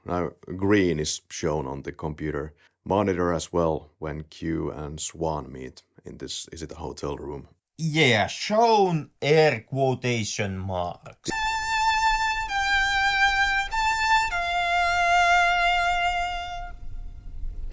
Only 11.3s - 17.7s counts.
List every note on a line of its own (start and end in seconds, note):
11.30 12.48 A5
12.48 13.68 G5
13.71 14.30 A5
14.30 16.70 F5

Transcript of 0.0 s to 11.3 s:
Now, Greene is shown on the computer monitor as well when Q and Swann meet in this is it a hotel room? Yeah, shown air quotation marks.